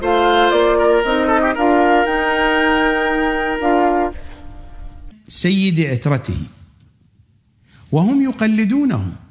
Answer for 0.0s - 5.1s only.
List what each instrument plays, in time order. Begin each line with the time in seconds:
0.00 bassoon A3, clarinet F4, oboe C5, flute F5
0.50 bassoon A#3, flute D5
0.78 oboe A#4
1.04 bassoon C4, clarinet D#4, flute D#5
1.27 oboe A4
1.41 oboe G4
1.54 bassoon D4, clarinet F4, oboe A#4, flute F5
2.05 bassoon D#4, clarinet D#4, flute G5
3.60 bassoon D4, clarinet F4, flute F5